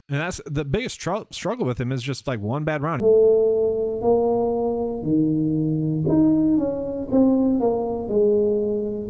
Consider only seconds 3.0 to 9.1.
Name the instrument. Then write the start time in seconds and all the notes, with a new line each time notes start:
tuba
3.00 A3
4.01 A#3
5.02 D#3
6.07 D#4
6.57 C#4
7.11 C4
7.59 A#3
8.08 G#3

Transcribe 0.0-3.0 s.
And that's the biggest tr- struggle with him is just like one bad round.